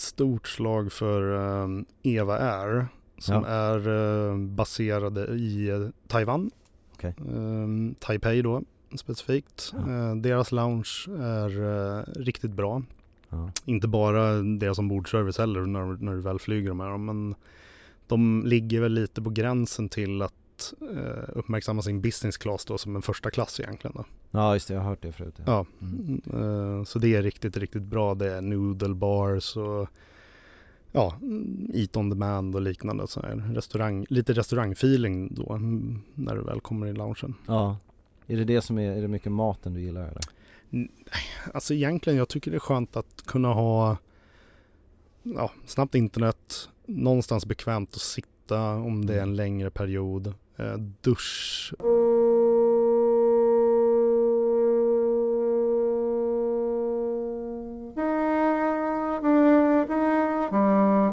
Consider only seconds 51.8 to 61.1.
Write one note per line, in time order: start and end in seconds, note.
51.80 57.93 A#3
57.95 59.21 D#4
59.21 59.86 D4
59.88 60.50 D#4
60.50 61.12 G3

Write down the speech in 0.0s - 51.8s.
stort slag för ehm, Eva Air. Som Ja. är eh, baserade i eh, Taiwan. Okej. Ehm, Taipei då specifikt. Ja. Eh, deras lounge är eh, riktigt bra. Ja. Inte bara deras ombordservice heller när, när du väl flyger de här. Men de ligger väl lite på gränsen till att eh, uppmärksamma sin business class då som en första klass egentligen. Då. ja, just det. Jag har hört det förut. Ja, Mm. eh, så det är riktigt, riktigt bra. Det är noodle bars och ja, mm, eat on demand och liknande. Så här. Restaurang, lite restaurangfeeling då mm, när du väl kommer i loungen. Ja. Är det det som är, är det mycket maten du gillar eller? Alltså egentligen, jag tycker det är skönt att kunna ha ja, snabbt internet, någonstans bekvämt att sitta om det är en längre period. Eh, dusch